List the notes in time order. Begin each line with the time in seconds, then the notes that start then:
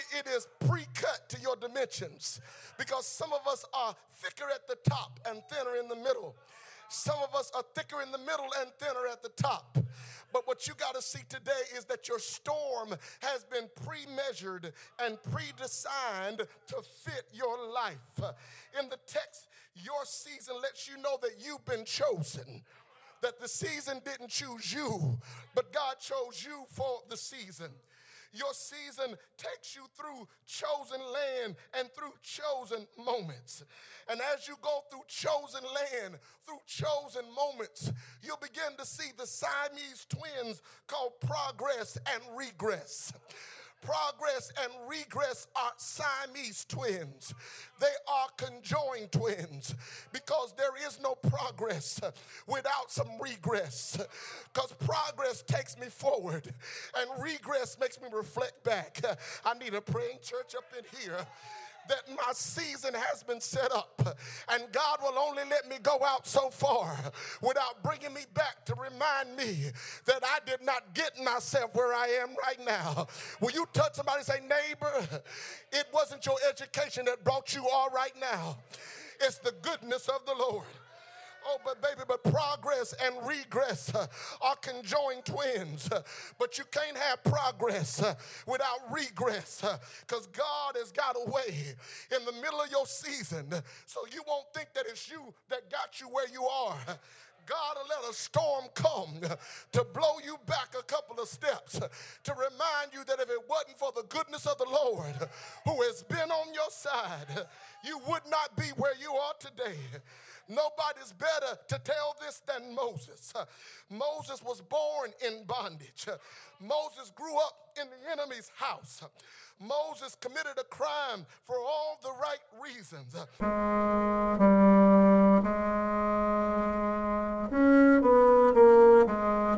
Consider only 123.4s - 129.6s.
123.40 G#3
124.38 G3
125.42 G#3
127.50 C#4
128.01 B3
128.53 A#3
129.06 G#3